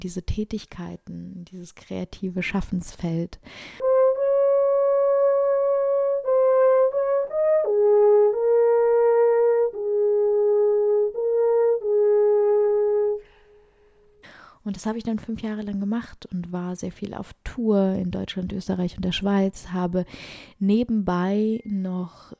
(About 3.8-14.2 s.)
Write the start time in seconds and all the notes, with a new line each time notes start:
3.80 C5
4.15 C#5
6.24 C5
6.91 C#5
7.29 D#5
7.64 G#4
8.33 A#4
9.73 G#4
11.14 A#4
11.80 G#4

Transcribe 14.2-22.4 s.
Und das habe ich dann fünf Jahre lang gemacht und war sehr viel auf Tour in Deutschland, Österreich und der Schweiz, habe nebenbei noch